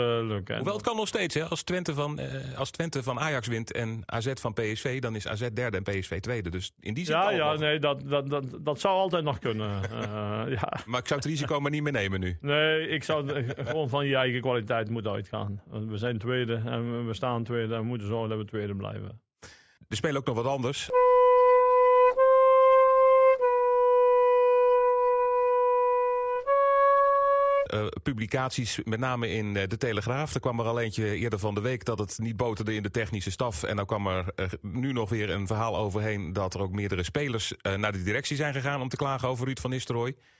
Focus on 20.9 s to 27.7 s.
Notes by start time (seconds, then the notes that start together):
20.90 B4
22.16 C5
23.38 B4
26.44 C#5